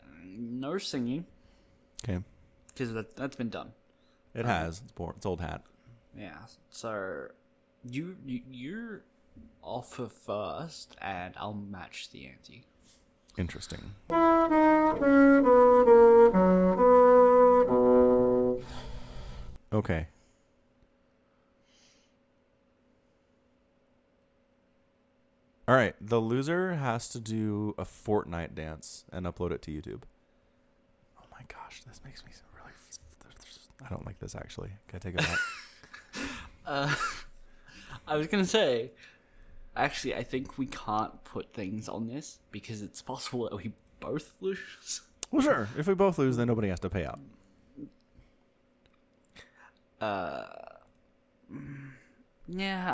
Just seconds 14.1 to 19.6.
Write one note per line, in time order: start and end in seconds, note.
14.10 14.49 E4
14.49 14.94 D#4
15.00 15.42 C#4
15.42 15.85 B3
15.85 16.29 A#3
16.33 16.76 F#3
16.76 17.65 B3
17.66 18.56 B2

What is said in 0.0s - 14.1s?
no singing Okay. because that that's been done. It has. It's, boring. it's old hat. Yeah. So you, you you're offer first, and I'll match the ante. Interesting.